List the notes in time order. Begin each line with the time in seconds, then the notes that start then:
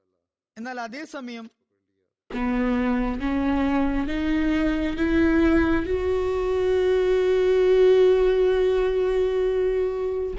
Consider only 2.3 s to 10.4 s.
2.33 B3
3.20 C#4
4.07 D#4
4.96 E4
5.85 F#4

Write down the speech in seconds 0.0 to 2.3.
എന്നാൽ അതേസമയം